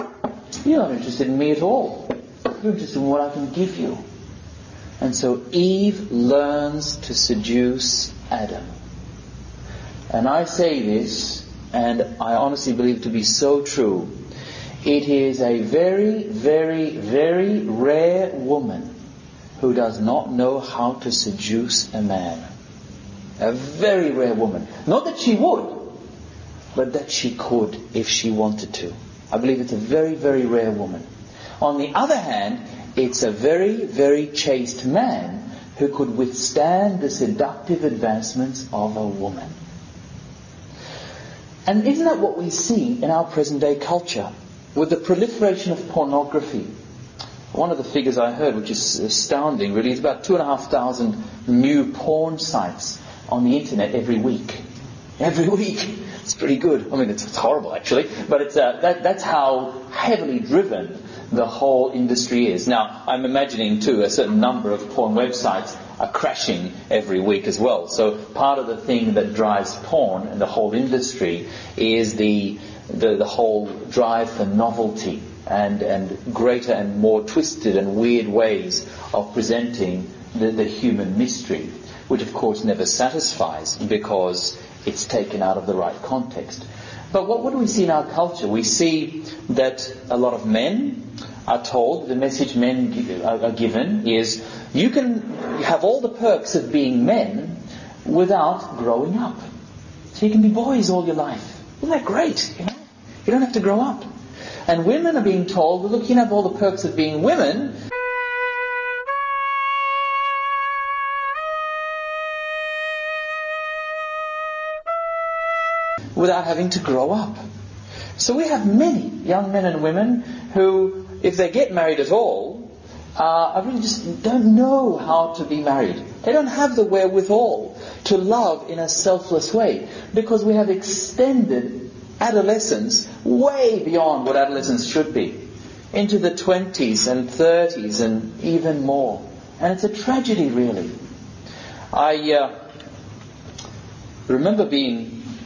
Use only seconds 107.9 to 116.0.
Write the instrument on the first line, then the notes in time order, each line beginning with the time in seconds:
trumpet
107.91 B4
109.05 C#5
111.34 D#5
114.85 E5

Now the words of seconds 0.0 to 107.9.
You're not interested in me at all. You're interested in what I can give you. And so Eve learns to seduce Adam. And I say this, and I honestly believe to be so true. It is a very, very, very rare woman who does not know how to seduce a man. A very rare woman. Not that she would, but that she could if she wanted to. I believe it's a very, very rare woman. On the other hand, it's a very, very chaste man who could withstand the seductive advancements of a woman. And isn't that what we see in our present day culture? With the proliferation of pornography. One of the figures I heard, which is astounding really, is about two and a half thousand new porn sites on the internet every week. Every week. It's pretty good. I mean, it's, it's horrible actually, but it's, uh, that, that's how heavily driven the whole industry is. Now, I'm imagining too a certain number of porn websites are crashing every week as well. So part of the thing that drives porn and the whole industry is the, the, the whole drive for novelty and, and greater and more twisted and weird ways of presenting the, the human mystery, which of course never satisfies because it's taken out of the right context. But what, what do we see in our culture? We see that a lot of men are told, the message men are given is, you can have all the perks of being men without growing up. So you can be boys all your life. Isn't that great? You know? You don't have to grow up. And women are being told, look, you can have all the perks of being women